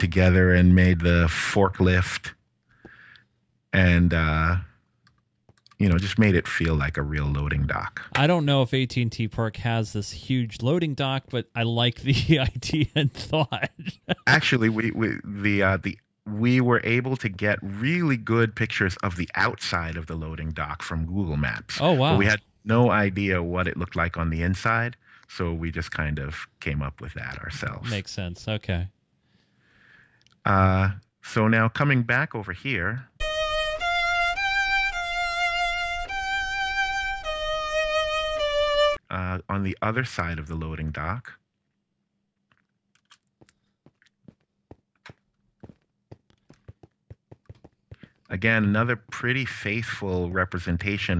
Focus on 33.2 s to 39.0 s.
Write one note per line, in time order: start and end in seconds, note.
33.20 33.77 D#5
33.80 34.35 F5
34.35 34.92 G5
34.92 36.07 F5
36.08 37.23 G5
37.23 38.38 D#5
38.38 38.96 D5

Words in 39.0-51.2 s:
uh, on the other side of the loading dock, again, another pretty faithful representation